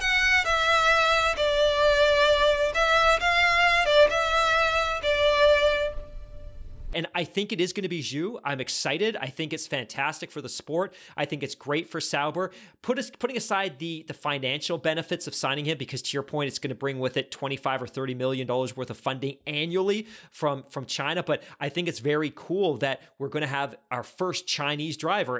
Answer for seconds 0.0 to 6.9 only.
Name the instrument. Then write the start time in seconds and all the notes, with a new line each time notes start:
violin
0.00 F#5
0.44 E5
1.36 D5
2.74 E5
3.20 F5
3.85 D5
4.10 E5
5.02 D5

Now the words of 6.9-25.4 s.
And I think it is going to be Zhou. I'm excited. I think it's fantastic for the sport. I think it's great for Sauber. Put us, putting aside the, the financial benefits of signing him, because to your point, it's going to bring with it 25 or 30 million dollars worth of funding annually from, from China. But I think it's very cool that we're going to have our first Chinese driver